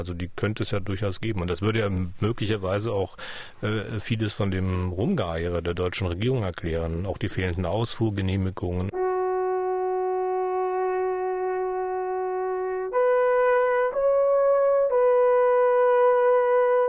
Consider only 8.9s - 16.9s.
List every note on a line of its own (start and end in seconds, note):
8.93 12.92 F#4
12.92 13.92 B4
13.92 14.90 C#5
14.90 16.89 B4